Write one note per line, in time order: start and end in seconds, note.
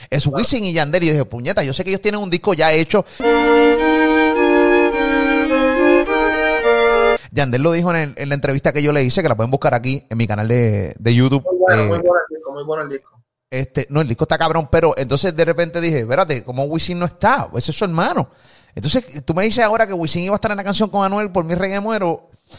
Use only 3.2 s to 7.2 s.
3.20 3.78 A#3
3.20 3.77 D4
3.20 5.48 A#4
3.20 3.77 F5
3.77 4.33 D#4
3.77 4.35 D#4
3.77 4.35 G5
4.34 4.92 D4
4.34 4.91 F4
4.34 4.91 G#5
4.91 5.49 C#4
4.91 5.75 D#4
4.91 5.48 G5
5.48 5.77 C4
5.48 6.04 C5
5.48 6.05 G#5
5.75 6.05 D4
5.75 6.04 F4
6.05 6.62 D#4
6.05 6.20 G4
6.05 6.31 A#4
6.05 6.62 G5
6.20 6.33 G#4
6.31 6.90 A#4
6.31 6.59 D#5
6.62 7.17 A#3
6.62 7.17 D5
6.62 7.17 F5
6.90 7.17 G#4